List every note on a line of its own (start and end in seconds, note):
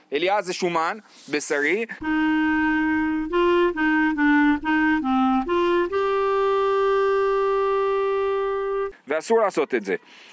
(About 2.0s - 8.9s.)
2.01 3.30 D#4
3.30 3.73 F4
3.73 4.14 D#4
4.14 4.57 D4
4.62 5.01 D#4
5.01 5.44 C4
5.45 5.88 F4
5.89 8.91 G4